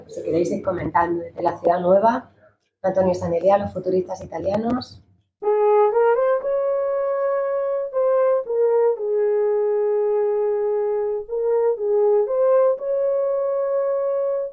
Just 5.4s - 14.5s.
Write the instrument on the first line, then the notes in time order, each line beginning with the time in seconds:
horn
5.42 G#4
5.92 A#4
6.15 C5
6.41 C#5
7.92 C5
8.45 A#4
8.96 G#4
11.28 A#4
11.77 G#4
12.26 C5
12.78 C#5